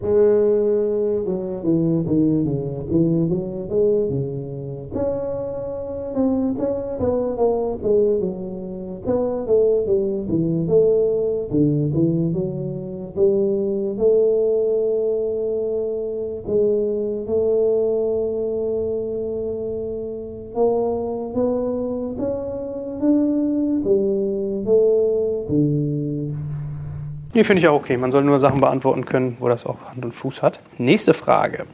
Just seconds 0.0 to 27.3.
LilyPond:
\new Staff \with { instrumentName = "tuba" } { \time 4/4 \tempo 4 = 73 gis4. fis8 e8 dis8 cis8 e8 | fis8 gis8 cis4 cis'4. c'8 | cis'8 b8 ais8 gis8 fis4 b8 a8 | g8 e8 a4 d8 e8 fis4 |
g4 a2. | gis4 a2.~ | a4 ais4 b4 cis'4 | d'4 g4 a4 d4 | }